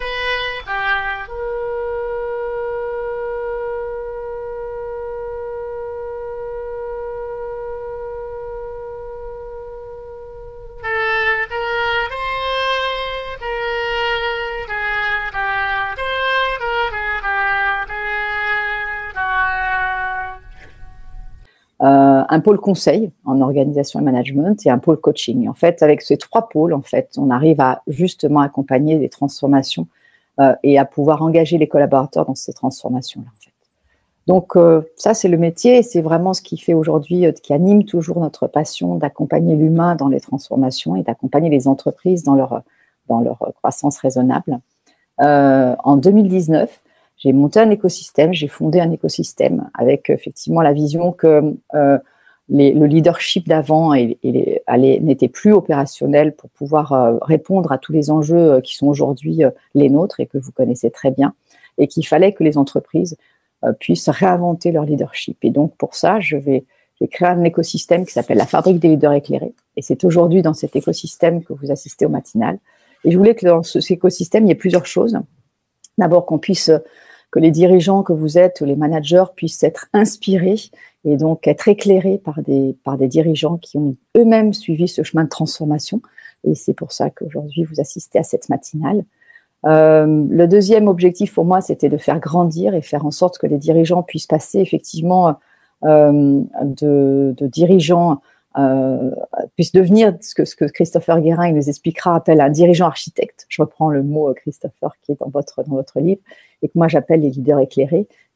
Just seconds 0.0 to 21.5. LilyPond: \new Staff \with { instrumentName = "oboe" } { \time 4/4 \tempo 4 = 94 b'4 g'4 ais'2~ | ais'1~ | ais'1~ | ais'1~ |
ais'4 a'4 ais'4 c''4~ | c''4 ais'2 gis'4 | g'4 c''4 ais'8 gis'8 g'4 | gis'2 fis'2 | }